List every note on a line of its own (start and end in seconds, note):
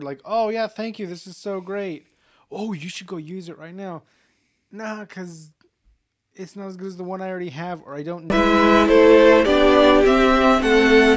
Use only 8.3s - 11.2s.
8.30 8.88 G#3
8.30 9.46 E4
8.30 8.87 B4
8.30 8.87 E5
8.87 9.45 A3
8.87 9.44 A4
8.87 9.45 C5
9.44 10.03 B3
9.44 10.03 D4
9.44 10.58 G4
9.44 10.02 D5
10.05 10.61 C4
10.05 11.17 C4
10.05 10.62 E5
10.61 11.17 A3
10.61 11.17 A4
10.61 11.17 F#5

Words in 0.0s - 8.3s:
Like, "Oh yeah, thank you. This is so great." Oh, you should go use it right now. Nah, because it's not as good as the one I already have, or I don't